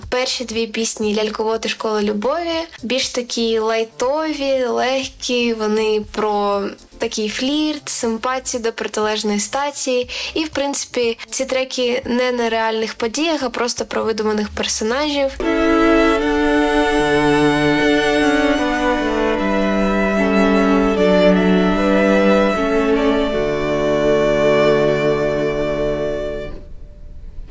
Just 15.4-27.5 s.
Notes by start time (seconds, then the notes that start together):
15.40 C#4 E4 A4 E5
16.18 D4 F#5
16.99 D3
17.82 D4
18.20 C#4
18.58 B3 B4
18.99 A3
19.38 G3 E5
20.17 C#4 A4
20.96 F#3 D4 D5
21.34 E5
21.72 G3 B4
22.55 A3 C#4 A4
22.95 D5
23.30 D3 A3 F#4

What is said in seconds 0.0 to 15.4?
Перші дві пісні Ляльковоти школа любові більш такі лайтові, легкі. Вони про такий флірт, симпатію до протилежної статі. І, в принципі, ці треки не на реальних подіях, а просто про видуманих персонажів.